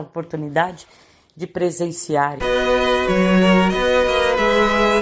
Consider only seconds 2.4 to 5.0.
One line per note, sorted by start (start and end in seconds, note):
2.40 3.06 B3
2.40 4.37 F#4
2.40 3.38 B4
2.40 3.07 D#5
3.07 3.74 F#3
3.07 3.69 C#5
3.41 3.72 A#4
3.69 4.06 B3
3.69 5.02 B4
3.69 4.35 D#5
4.06 4.37 A#3
4.37 5.02 G#3
4.37 5.02 G#4
4.37 5.02 E5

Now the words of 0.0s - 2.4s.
oportunidade de presenciar